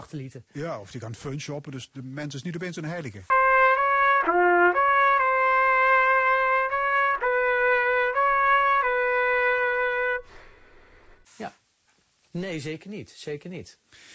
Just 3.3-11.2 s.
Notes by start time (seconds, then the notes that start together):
3.30 C5
3.76 C#5
4.27 F4
4.73 C#5
5.18 C5
6.70 C#5
7.21 B4
8.14 C#5
8.82 B4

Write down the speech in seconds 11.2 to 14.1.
Ja. Nee, zeker niet. Zeker niet.